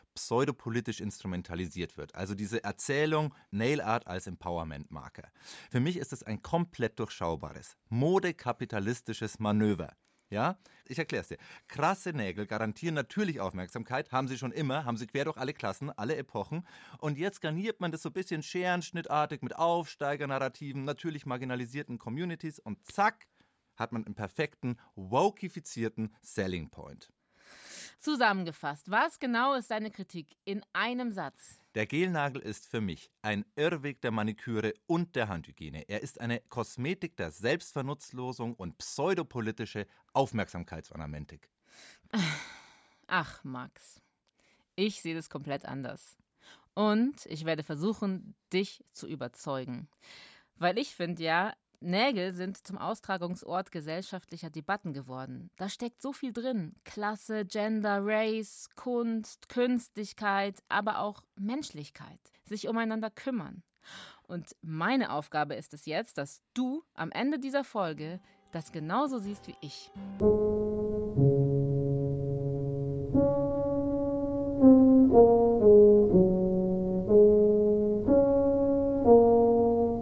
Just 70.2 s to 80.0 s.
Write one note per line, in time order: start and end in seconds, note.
70.20 71.17 G#3
71.17 73.13 C#3
73.13 74.60 C#4
74.60 75.10 C4
75.12 75.60 A#3
75.60 76.09 G#3
76.12 77.07 F#3
77.07 78.06 G#3
78.07 79.04 C#4
79.04 80.02 A#3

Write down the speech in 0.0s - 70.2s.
pseudopolitisch instrumentalisiert wird. Also diese Erzählung Nail Art als Empowerment-Marker. Für mich ist es ein komplett durchschaubares, modekapitalistisches Manöver. Ja, ich erkläre es dir. Krasse Nägel garantieren natürlich Aufmerksamkeit, haben sie schon immer, haben sie quer durch alle Klassen, alle Epochen. Und jetzt garniert man das so ein bisschen scherenschnittartig mit Aufsteigernarrativen, natürlich marginalisierten Communities und zack, hat man einen perfekten, wokifizierten Selling Point. Zusammengefasst, was genau ist deine Kritik in einem Satz? Der Gelnagel ist für mich ein Irrweg der Maniküre und der Handhygiene. Er ist eine Kosmetik der Selbstvernutzlosung und pseudopolitische Aufmerksamkeitsornamentik. Ach, Max, ich sehe das komplett anders. Und ich werde versuchen, dich zu überzeugen. Weil ich finde ja, Nägel sind zum Austragungsort gesellschaftlicher Debatten geworden. Da steckt so viel drin. Klasse, Gender, Race, Kunst, Künstlichkeit, aber auch Menschlichkeit. Sich umeinander kümmern. Und meine Aufgabe ist es jetzt, dass du am Ende dieser Folge das genauso siehst wie ich.